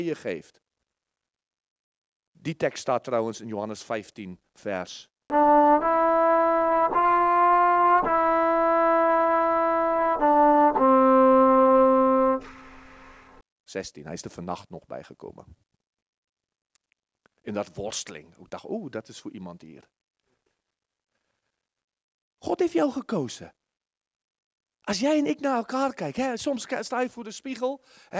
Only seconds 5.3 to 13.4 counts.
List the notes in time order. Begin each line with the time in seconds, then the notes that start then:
5.30 D4
5.81 E4
6.94 F4
8.05 E4
10.19 D4
10.77 C4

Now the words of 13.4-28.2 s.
16. Hij is er vannacht nog bijgekomen in dat worsteling. Ik dacht, oh, dat is voor iemand hier. God heeft jou gekozen. Als jij en ik naar elkaar kijken, hè, soms sta je voor de spiegel hè,